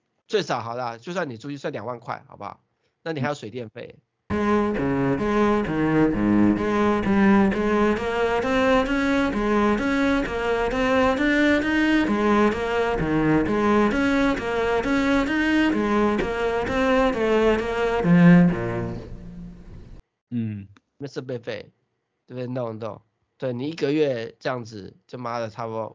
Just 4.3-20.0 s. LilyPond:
\new Staff \with { instrumentName = "cello" } { \time 4/4 \tempo 4 = 131 gis4 cis4 gis4 dis4 | gis,4 gis4 g4 gis4 | ais4 c'4 cis'4 gis4 | cis'4 ais4 c'4 d'4 |
dis'4 gis4 ais4 dis4 | gis4 cis'4 ais4 cis'4 | dis'4 gis4 ais4 c'4 | a4 ais4 f4 ais,4 | }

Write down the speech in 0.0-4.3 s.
最少好了，就算你租金算两万块，好不好？那你还有水电费，